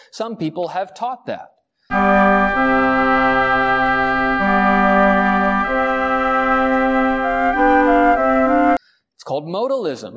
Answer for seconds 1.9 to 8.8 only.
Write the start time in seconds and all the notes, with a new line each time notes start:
1.90 G3 B3 G4 D5
2.52 C3 C4 E5
4.38 G3 B3 D5
5.63 C4 E5
7.22 F5
7.51 B3 D4 G5
7.86 F5
8.16 C4 E5
8.45 D4 F5